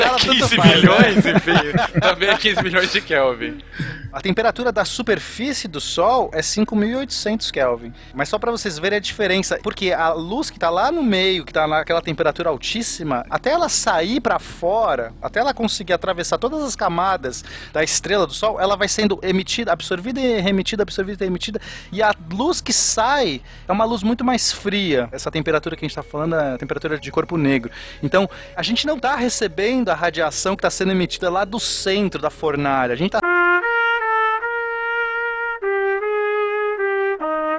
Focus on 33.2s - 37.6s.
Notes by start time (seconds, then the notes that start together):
33.22 F4
33.61 A#4
33.99 A4
34.41 A#4
35.62 G4
36.00 G#4
36.78 G4
37.20 D#4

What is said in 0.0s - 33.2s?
é escala 15 faz, né? milhões, enfim. Também é 15 milhões de Kelvin. A temperatura da superfície do Sol é 5.800 Kelvin. Mas só para vocês verem a diferença, porque a luz que tá lá no meio, que tá naquela temperatura altíssima, até ela sair para fora, até ela conseguir atravessar todas as camadas da estrela do Sol, ela vai sendo emitida, absorvida e remitida, absorvida e remitida, e a luz que sai é uma luz muito mais fria. Essa temperatura que a gente tá falando é a temperatura de corpo negro. Então, a gente não tá recebendo a radiação que está sendo emitida lá do centro da fornalha. A gente tá